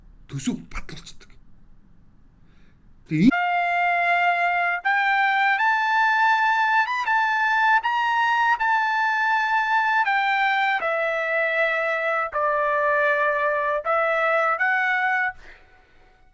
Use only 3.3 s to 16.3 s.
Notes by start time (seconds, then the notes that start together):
3.30 F5
4.84 G5
5.58 A5
6.86 B5
7.05 A5
7.82 A#5
8.59 A5
10.05 G5
10.80 E5
12.32 D5
13.85 E5
14.58 F#5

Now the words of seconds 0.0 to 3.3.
Төсөв батлуулцдаг. Тэгээ